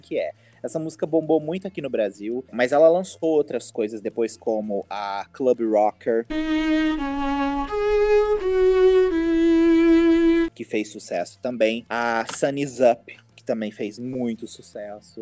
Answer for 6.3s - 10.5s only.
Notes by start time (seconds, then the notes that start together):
6.30 D#4
6.98 C#4
7.68 G#4
8.41 F#4
9.11 E4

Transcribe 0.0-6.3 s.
que é. Essa música bombou muito aqui no Brasil, mas ela lançou outras coisas depois, como a Club Rocker,